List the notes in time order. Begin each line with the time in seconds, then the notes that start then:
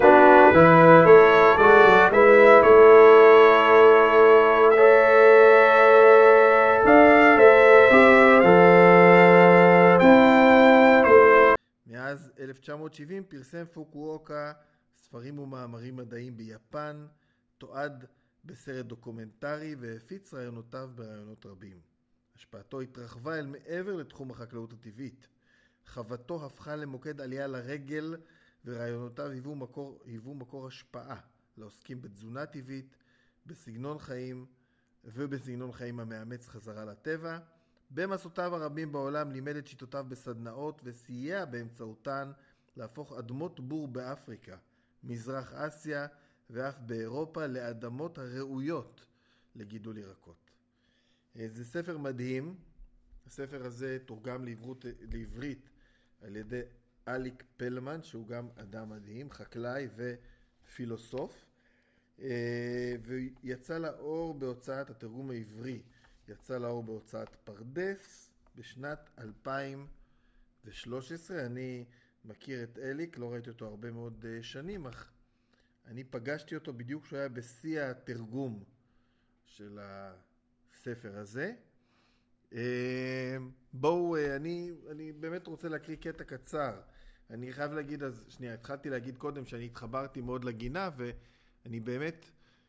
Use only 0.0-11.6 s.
0.00 B3 D4 F#4 B4
0.51 E3 E4 B4
1.04 A3 A4 C#5
1.57 G#3 F#4 D5
1.84 F#3
2.09 G#3 E4 B4 E5
2.62 A3 A4 C#5
4.70 C#5 E5
4.76 A4
6.84 D4 D5 F5
7.36 A3 C5 E5
7.90 C4 G4
8.40 F3 A4 F5
9.99 C4 E4 G5
11.03 A3 C5